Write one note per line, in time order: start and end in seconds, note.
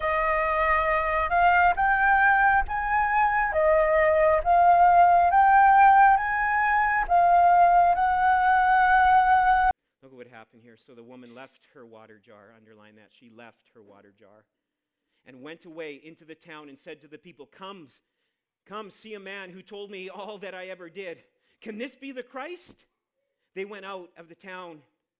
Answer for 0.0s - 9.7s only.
0.00 1.29 D#5
1.29 1.73 F5
1.76 2.64 G5
2.68 3.52 G#5
3.52 4.40 D#5
4.43 5.31 F5
5.31 6.16 G5
6.16 7.05 G#5
7.07 7.95 F5
7.95 9.71 F#5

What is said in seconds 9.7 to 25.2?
Look at what happened here. So the woman left her water jar. Underline that. She left her water jar and went away into the town and said to the people, Come, come, see a man who told me all that I ever did. Can this be the Christ? They went out of the town